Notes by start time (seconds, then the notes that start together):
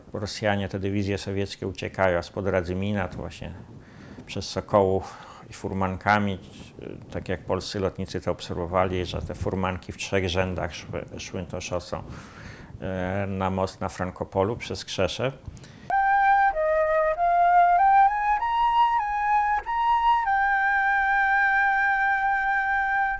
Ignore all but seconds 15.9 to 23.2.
15.90 G5
16.52 D#5
17.16 F5
17.78 G5
18.07 G#5
18.39 A#5
18.98 G#5
19.65 A#5
20.25 G5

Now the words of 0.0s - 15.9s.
Rosjanie, te dywizje sowieckie uciekają spod Radzymina, to właśnie przez Sokołów i furmankami, tak jak polscy lotnicy to obserwowali, że te furmanki w trzech rzędach szły, szły to szosą e, na most na Frankopolu przez Krzeszew.